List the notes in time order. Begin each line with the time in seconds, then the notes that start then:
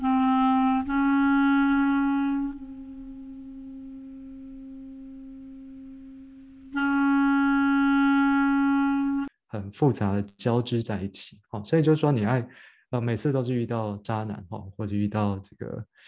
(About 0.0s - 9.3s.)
0.00 C4
0.85 C#4
2.53 C4
6.73 C#4